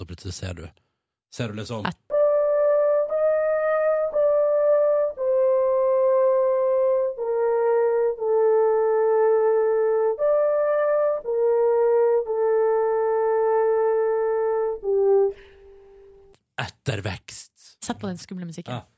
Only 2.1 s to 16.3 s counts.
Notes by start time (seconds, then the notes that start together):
2.10 D5
3.09 D#5
4.12 D5
5.16 C5
7.17 A#4
8.17 A4
10.18 D5
11.24 A#4
12.26 A4
14.82 G4